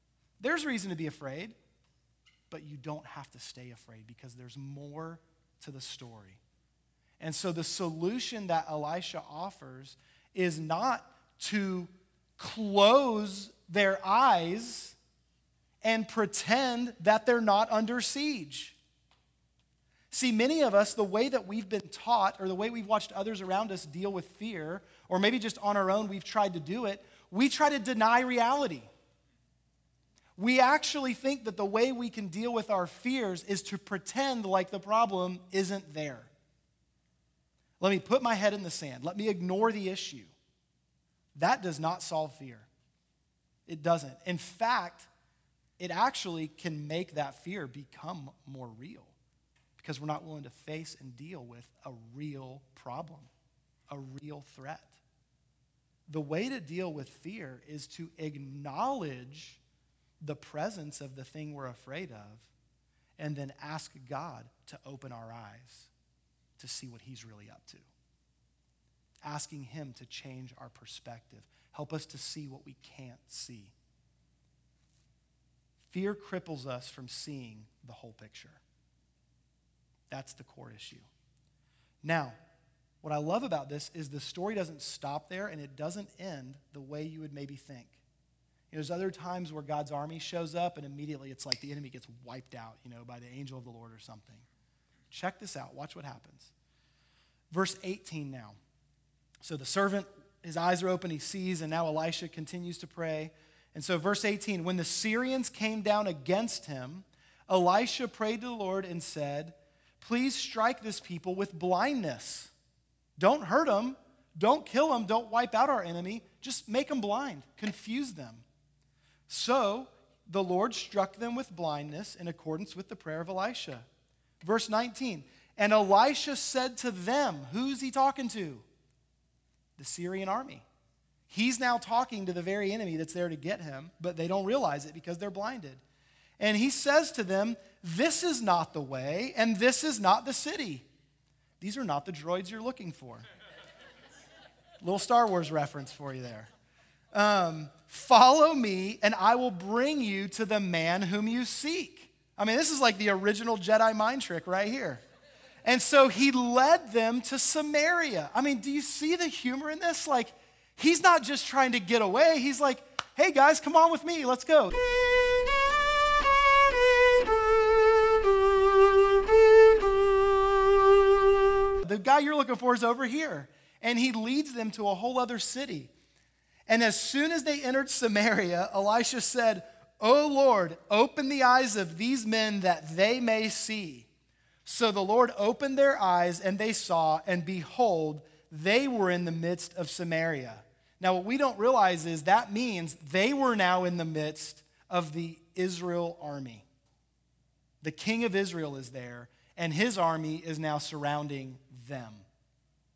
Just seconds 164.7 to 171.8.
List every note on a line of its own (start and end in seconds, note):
164.73 165.47 B4
165.47 165.70 C#5
165.70 166.21 D5
166.23 166.71 C#5
166.71 167.22 B4
167.26 168.23 A4
168.23 169.24 G4
169.27 169.78 A4
169.80 171.83 G4